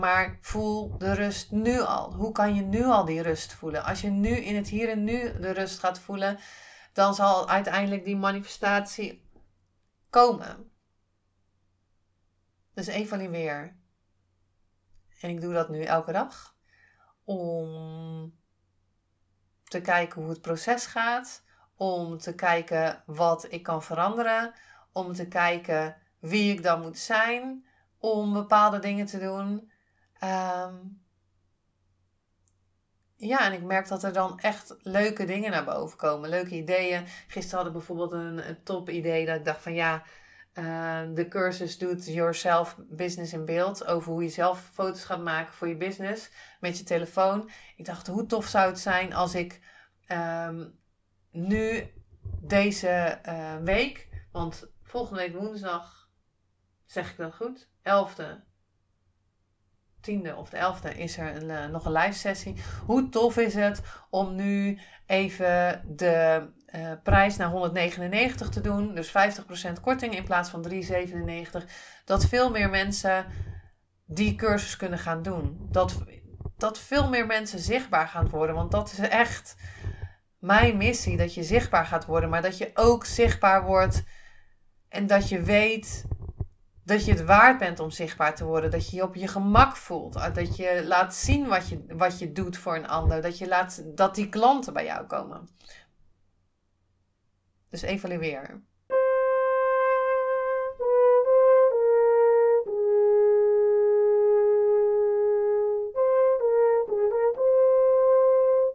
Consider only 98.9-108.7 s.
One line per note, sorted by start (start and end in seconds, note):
98.90 100.76 C5
100.79 101.24 B4
101.24 101.71 C5
101.71 102.65 A#4
102.66 105.94 G#4
105.94 106.40 C5
106.40 106.87 A#4
106.88 107.11 G#4
107.11 107.34 A#4
107.36 108.75 C5